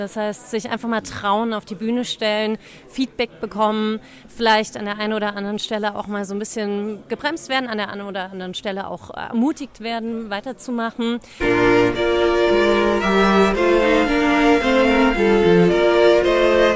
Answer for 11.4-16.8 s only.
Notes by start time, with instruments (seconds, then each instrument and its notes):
11.40 cello A#2, viola D4, violin F4 A#4
11.93 cello A#3, viola F4, violin A#4 D5
12.50 cello G#3
13.00 cello G3, viola G4, violin E5
13.53 cello A3, viola F4, violin C5 F5
13.81 viola D#4
14.06 cello A#3, viola D4, violin A#4
14.60 cello A3, viola C4, violin C5
14.87 violin A#4
15.14 cello G3, viola F4, violin A4
15.44 cello F3
15.68 cello A#3, violin A#4 D5
16.23 cello A3, violin C5 D#5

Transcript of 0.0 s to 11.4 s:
Das heißt, sich einfach mal trauen, auf die Bühne stellen, Feedback bekommen, vielleicht an der einen oder anderen Stelle auch mal so ein bisschen gebremst werden, an der einen oder anderen Stelle auch ermutigt werden, weiterzumachen.